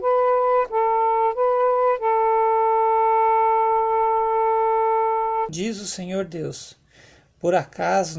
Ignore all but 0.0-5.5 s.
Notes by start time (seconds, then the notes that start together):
0.00 B4
0.69 A4
1.34 B4
1.98 A4